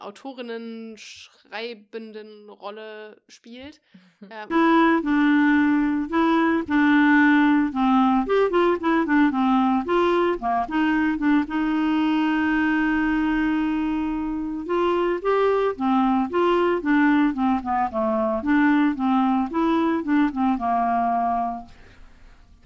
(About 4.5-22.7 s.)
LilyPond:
\new Staff \with { instrumentName = "clarinet" } { \time 4/4 \tempo 4 = 112 e'4 d'2 e'4 | d'2 c'4 g'8 f'8 | e'8 d'8 c'4 f'4 ais8 dis'8~ | dis'8 d'8 dis'2.~ |
dis'2. f'4 | g'4 c'4 f'4 d'4 | c'8 b8 a4 d'4 c'4 | e'4 d'8 c'8 ais2 | }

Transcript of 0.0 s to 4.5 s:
Autorinnen-schreibenden Rolle spielt. Ähm,